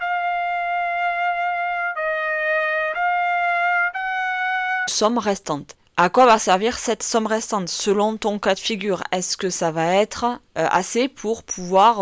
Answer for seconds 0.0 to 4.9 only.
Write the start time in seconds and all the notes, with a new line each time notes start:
0.00 F5
1.95 D#5
2.94 F5
3.93 F#5